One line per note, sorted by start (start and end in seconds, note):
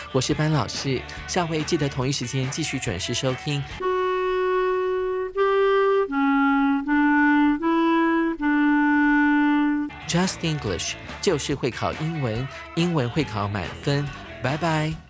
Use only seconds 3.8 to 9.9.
3.80 5.30 F#4
5.34 6.07 G4
6.07 6.83 C#4
6.83 7.58 D4
7.58 8.34 E4
8.39 9.89 D4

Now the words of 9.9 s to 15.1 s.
Just English，就是会考英文，英文会考满分。拜拜。